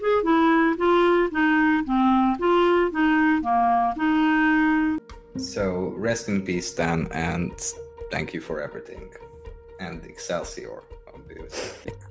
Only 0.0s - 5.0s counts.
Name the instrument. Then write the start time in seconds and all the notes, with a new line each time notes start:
clarinet
0.00 G#4
0.23 E4
0.77 F4
1.31 D#4
1.84 C4
2.38 F4
2.91 D#4
3.41 A#3
3.95 D#4